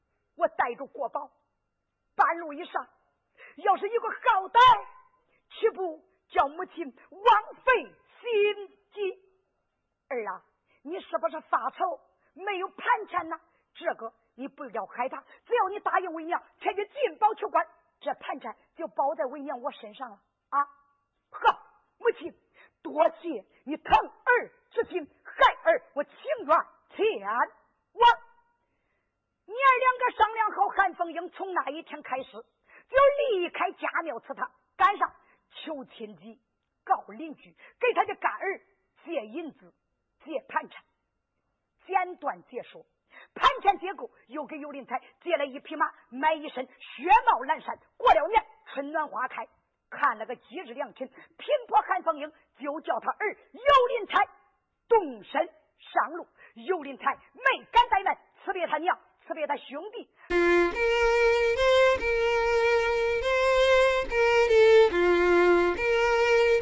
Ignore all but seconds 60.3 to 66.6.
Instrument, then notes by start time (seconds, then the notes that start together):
violin
60.30 F4
60.74 A#4
61.56 C5
61.99 A#4
63.21 C5
64.10 A#4
64.48 A4
64.91 F4
65.76 A#4